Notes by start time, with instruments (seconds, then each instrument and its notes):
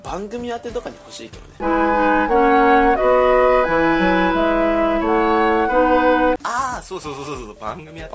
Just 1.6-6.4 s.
1.60 bassoon G#3, clarinet E4, oboe B4, flute G#5
1.92 clarinet D#4
2.27 bassoon A#3, clarinet C#4, oboe C#5, flute F#5
2.95 clarinet F#4, oboe B4, flute D#5
3.01 bassoon B3
3.63 bassoon E3, clarinet E4, flute G#5
3.98 bassoon F#3
4.33 bassoon G#3, flute E5
5.00 bassoon A3, oboe C#5, flute F#5
5.68 bassoon B3, clarinet D#4, oboe B4